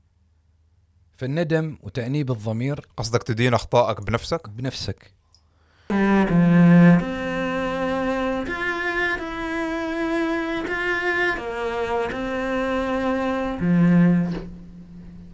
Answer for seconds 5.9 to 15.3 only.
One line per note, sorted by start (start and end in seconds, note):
5.90 6.27 G3
6.29 6.99 F3
6.99 8.46 C4
8.46 9.19 F4
9.19 10.65 E4
10.67 11.37 F4
11.37 12.10 A#3
12.12 13.58 C4
13.59 14.32 F3